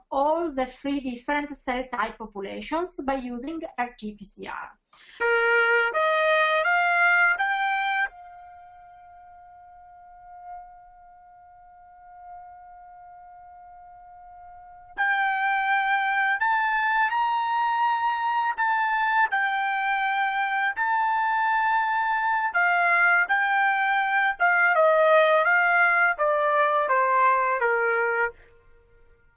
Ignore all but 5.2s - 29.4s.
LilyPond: \new Staff \with { instrumentName = "trumpet" } { \time 4/4 \tempo 4 = 83 ais'4 dis''4 f''4 g''4 | f''1~ | f''1~ | f''4. g''2 a''8~ |
a''8 ais''2 a''4 g''8~ | g''4. a''2~ a''8 | f''4 g''4. f''8 dis''4 | f''4 d''4 c''4 ais'4 | }